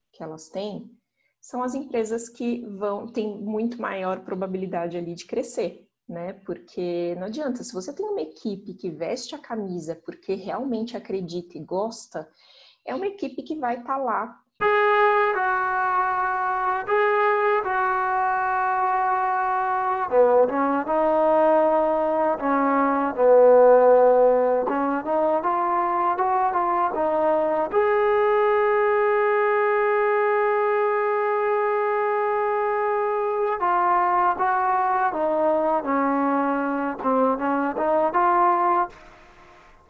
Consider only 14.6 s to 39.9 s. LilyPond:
\new Staff \with { instrumentName = "trombone" } { \time 4/4 \tempo 4 = 79 gis'4 fis'2 gis'4 | fis'2.~ fis'16 b8 cis'16~ | cis'16 dis'2 cis'4 b8.~ | b4~ b16 cis'8 dis'8 f'4 fis'8 f'16~ |
f'16 dis'4 gis'2~ gis'8.~ | gis'1~ | gis'4 f'4 fis'4 dis'4 | cis'4. c'8 cis'8 dis'8 f'4 | }